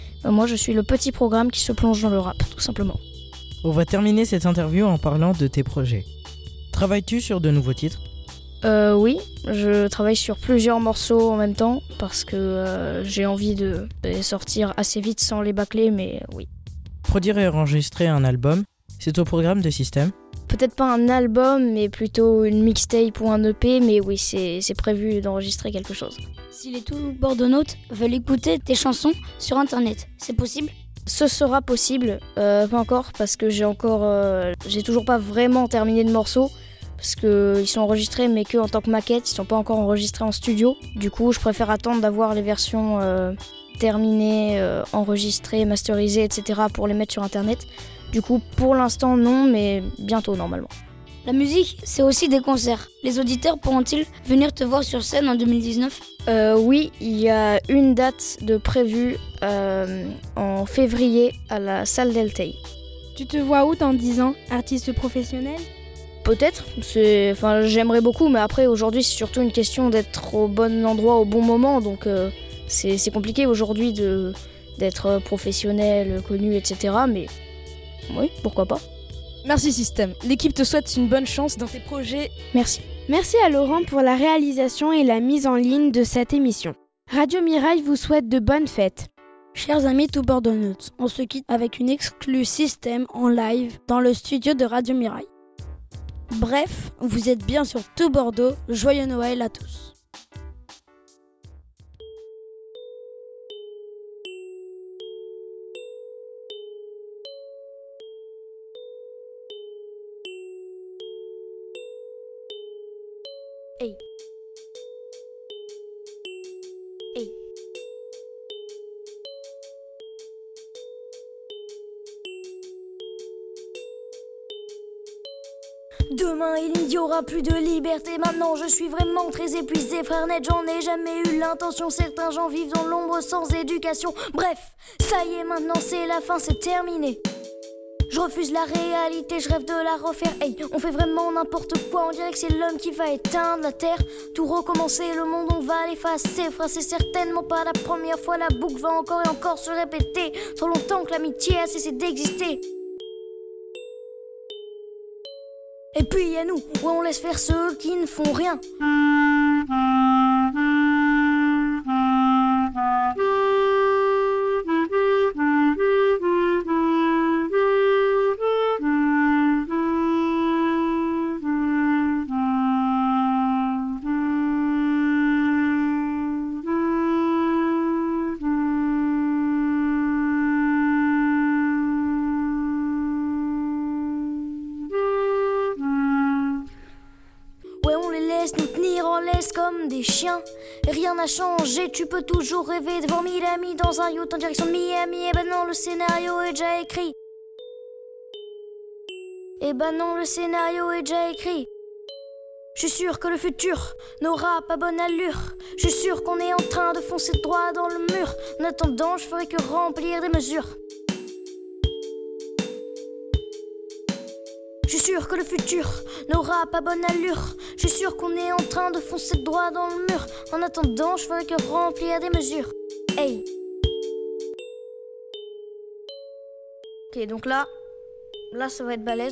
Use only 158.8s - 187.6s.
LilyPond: \new Staff \with { instrumentName = "clarinet" } { \time 4/4 \tempo 4 = 69 d'4 c'4 d'4. c'8~ | c'8 b8 g'4.~ g'16 e'16 g'8 d'8 | g'8 f'8 e'4 g'4 a'8 d'8~ | d'8 e'2 d'4 c'8~ |
c'4. d'2~ d'8~ | d'8 e'2 d'4.~ | d'1~ | d'2 g'4 cis'4 | }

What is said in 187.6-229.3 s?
Ouais, on les laisse nous tenir en laisse comme des chiens. Rien n'a changé, tu peux toujours rêver de voir mille amis dans un yacht en direction de Miami. Et ben non, le scénario est déjà écrit. Et ben non, le scénario est déjà écrit. Je suis sûr que le futur n'aura pas bonne allure. Je suis sûr qu'on est en train de foncer droit dans le mur. En attendant, je ferai que remplir des mesures. Sûr que le futur n'aura pas bonne allure. Je suis sûr qu'on est en train de foncer droit dans le mur. En attendant, je ferai que remplir des mesures. Hey. Ok, donc là, là ça va être balèze.